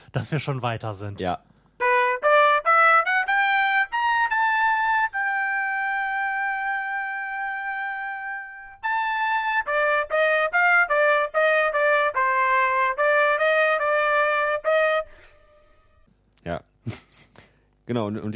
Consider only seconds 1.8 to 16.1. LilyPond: \new Staff \with { instrumentName = "trumpet" } { \time 4/4 \tempo 4 = 145 b'4 d''4 e''4 fis''8 g''8~ | g''4 ais''4 a''2 | g''1~ | g''1~ |
g''4 a''2 d''4 | dis''4 f''4 d''4 dis''4 | d''4 c''2 d''4 | dis''4 d''2 dis''4 | }